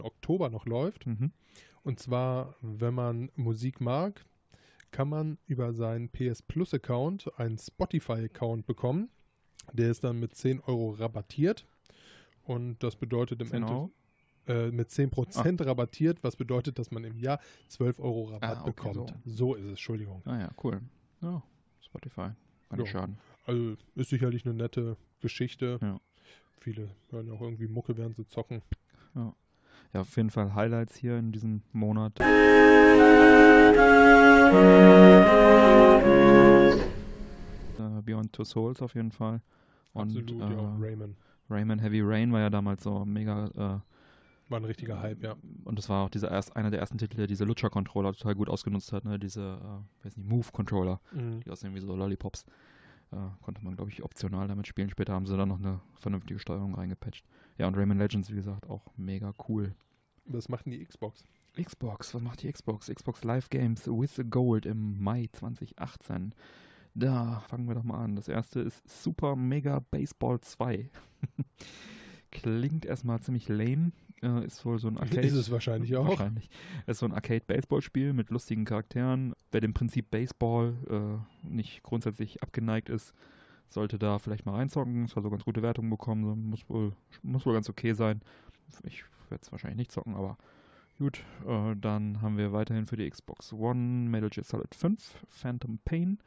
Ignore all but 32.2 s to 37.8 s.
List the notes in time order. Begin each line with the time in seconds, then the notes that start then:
32.20 C4 D#4 G#4 G#5
32.97 F#5
33.74 C#4 F5
34.49 F#3 A#4 D#5
35.23 G#3 C4 G#4
35.63 F#4
36.00 C#3 G#3 F4 C#5